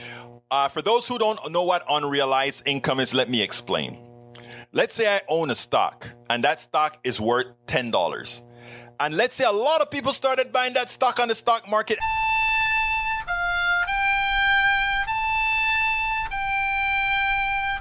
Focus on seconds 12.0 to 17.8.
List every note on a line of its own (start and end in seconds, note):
12.00 13.22 A5
13.27 13.86 F5
13.86 15.06 G5
15.06 16.29 A5
16.31 17.81 G5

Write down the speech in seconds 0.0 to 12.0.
Uh, for those who don't know what unrealized income is, let me explain. Let's say I own a stock and that stock is worth $10. And let's say a lot of people started buying that stock on the stock market